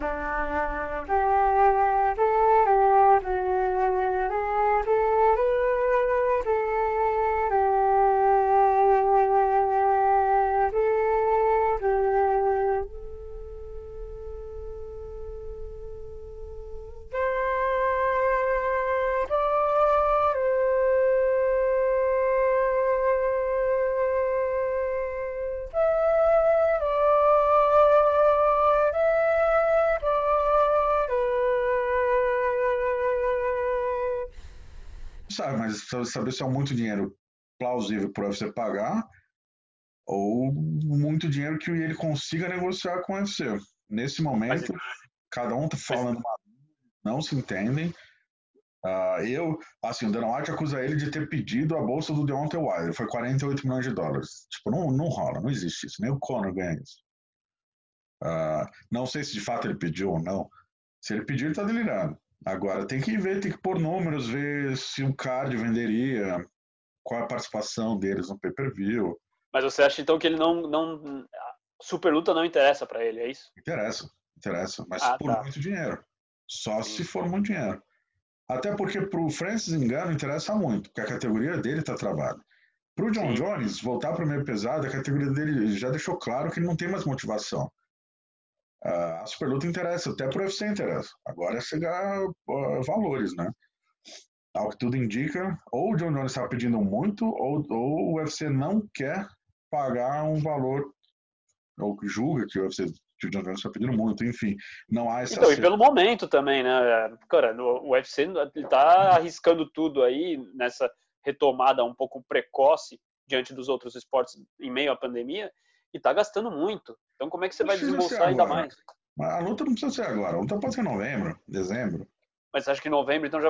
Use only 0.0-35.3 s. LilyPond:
\new Staff \with { instrumentName = "flute" } { \time 4/4 \tempo 4 = 56 d'4 g'4 a'8 g'8 fis'4 | gis'8 a'8 b'4 a'4 g'4~ | g'2 a'4 g'4 | a'1 |
c''2 d''4 c''4~ | c''1 | e''4 d''2 e''4 | d''4 b'2. | }